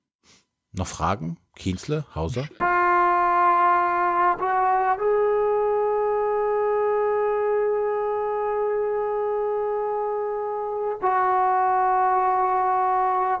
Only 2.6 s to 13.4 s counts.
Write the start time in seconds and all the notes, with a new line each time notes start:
2.60 F4
4.39 F#4
4.98 G#4
11.01 F#4